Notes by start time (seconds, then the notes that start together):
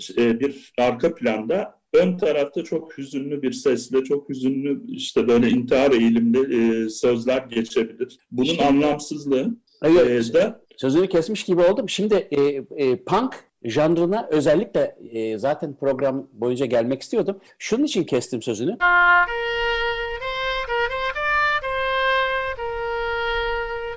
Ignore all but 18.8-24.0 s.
18.80 F4
19.26 A#4
20.20 C5
20.67 A#4
20.89 C5
21.14 D5
21.61 C5
22.57 A#4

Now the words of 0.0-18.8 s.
e bir arka planda ön tarafta çok hüzünlü bir sesle, çok hüzünlü işte böyle intihar eğilimli e, sözler geçebilir. Bunun işte, anlamsızlığı evet, e, de sözünü kesmiş gibi oldum. Şimdi e, e, punk janrına özellikle e, zaten program boyunca gelmek istiyordum. Şunun için kestim sözünü.